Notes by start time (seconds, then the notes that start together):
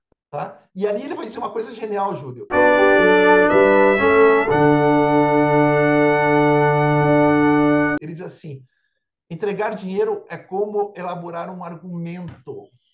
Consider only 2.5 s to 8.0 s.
2.50 B3 D4 F#4 D5
2.77 G4
2.98 F#3 A4
3.49 G3 B4 E5
3.97 A3 C#4 A4
4.49 D3 D4 F#5
7.01 D4